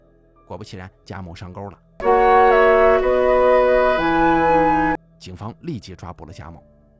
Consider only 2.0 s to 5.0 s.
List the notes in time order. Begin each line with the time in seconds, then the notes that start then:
2.00 A#3 F#4 C#5 F#5
2.51 E5
3.01 B3 B4 D#5
3.96 E3 E4 G#5
4.46 D#4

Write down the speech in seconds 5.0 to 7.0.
警方立即抓捕了贾某，